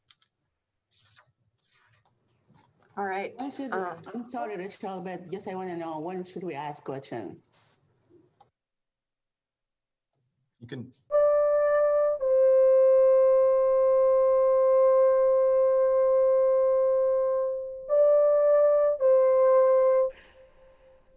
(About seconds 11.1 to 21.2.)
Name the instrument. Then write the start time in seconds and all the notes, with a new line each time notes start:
horn
11.10 D5
12.20 C5
17.88 D5
18.99 C5